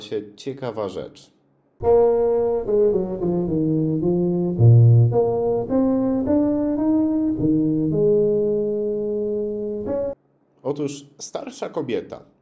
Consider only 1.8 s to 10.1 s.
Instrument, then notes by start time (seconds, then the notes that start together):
tuba
1.83 A#3
2.66 G#3
2.92 F#3
3.20 F3
3.47 D#3
4.01 F3
4.58 A#2
5.11 A#3
5.69 C4
6.26 D4
6.77 D#4
7.39 D#3
7.91 G#3
9.86 C#4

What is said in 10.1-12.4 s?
Otóż starsza kobieta,